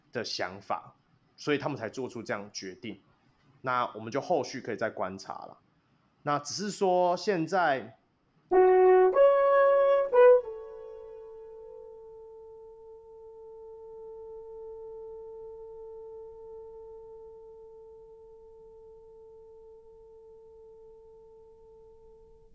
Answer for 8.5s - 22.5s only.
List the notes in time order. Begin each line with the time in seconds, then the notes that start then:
8.51 F#4
9.13 C#5
10.12 B4
10.43 A4